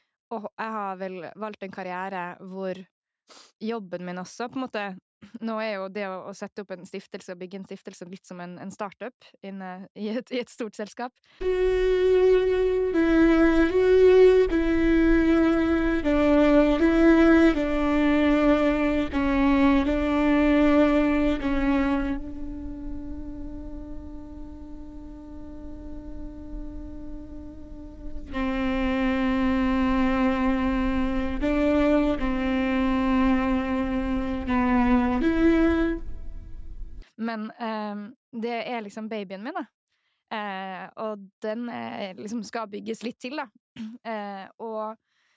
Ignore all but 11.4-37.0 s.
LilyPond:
\new Staff \with { instrumentName = "viola" } { \time 4/4 \tempo 4 = 78 fis'2 e'4 fis'4 | e'2 d'4 e'4 | d'2 cis'4 d'4~ | d'4 cis'4 d'2~ |
d'1~ | d'2 c'2~ | c'2 d'4 c'4~ | c'2 b4 e'4 | }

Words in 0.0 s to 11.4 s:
Og jeg har vel valgt en karriere hvor jobben min også på en måte Nå er jo det å, sette opp en stiftelse og bygge en stiftelse litt som en, en startup inne i et, i et stort selskap,